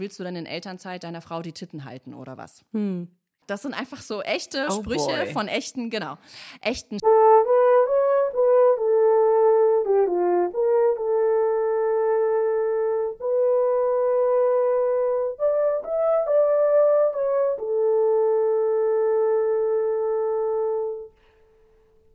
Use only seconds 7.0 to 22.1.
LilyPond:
\new Staff \with { instrumentName = "horn" } { \time 4/4 \tempo 4 = 136 a'4 b'4 cis''4 b'4 | a'2~ a'8 g'8 f'4 | ais'4 a'2.~ | a'2 b'2~ |
b'2. d''4 | e''4 d''2 cis''4 | a'1~ | a'1 | }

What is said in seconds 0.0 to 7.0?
willst du denn in Elternzeit deiner Frau die Titten halten oder was? Das sind einfach so echte Oh Sprüche boy. von echten, genau, echten